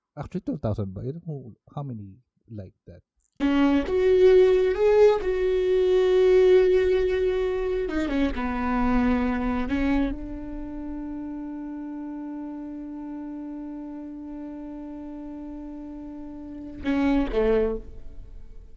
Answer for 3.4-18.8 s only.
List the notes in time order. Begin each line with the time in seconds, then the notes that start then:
3.40 C#4
3.87 F#4
4.75 G#4
5.21 F#4
7.88 D#4
8.08 C#4
8.35 B3
9.68 C#4
10.11 D4
16.83 C#4
17.32 A3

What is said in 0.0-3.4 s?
Actually 12,000 ba? I don't know how many like that.